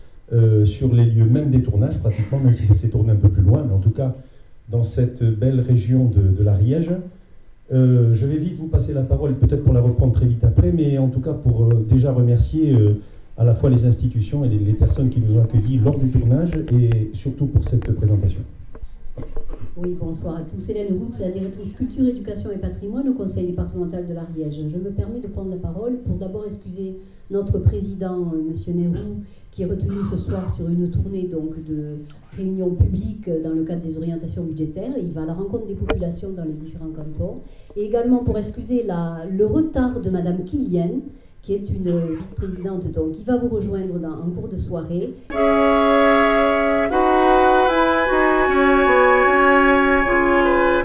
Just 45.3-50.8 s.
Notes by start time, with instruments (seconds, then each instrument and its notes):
45.30 bassoon C#4, clarinet G#4, oboe C#5, flute E5
46.89 bassoon D#4, clarinet F#4, oboe B4, flute F#5
47.67 bassoon E4, clarinet E4, flute G#5
48.05 bassoon D#4, clarinet F#4
48.48 bassoon C#4, oboe C#5
48.85 bassoon B3
49.26 bassoon C#4
50.04 bassoon C#3, clarinet F4
50.44 oboe B4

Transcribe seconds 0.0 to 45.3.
euh, sur les lieux même des tournages, pratiquement, même si ça s'est tourné un peu plus loin, mais en tout cas dans cette belle région de, l'Ariège. Euh, je vais vite vous passer la parole, peut-être pour la reprendre très vite après, mais en tout cas pour euh, déjà remercier à la fois les institutions et les, les personnes qui nous ont accueillis lors du tournage et surtout pour cette présentation. Oui, bonsoir à tous. Hélène Roux, la directrice culture, éducation et patrimoine au conseil départemental de l'Ariège. Je me permets de prendre la parole pour d'abord excuser notre président, euh, M. Nehru, qui est retenu ce soir sur une tournée donc, de réunions publiques dans le cadre des orientations budgétaires. Il va à la rencontre des populations dans les différents cantons. Et également pour excuser le retard de Mme Kilian, qui est une vice-présidente, donc qui va vous rejoindre en cours de soirée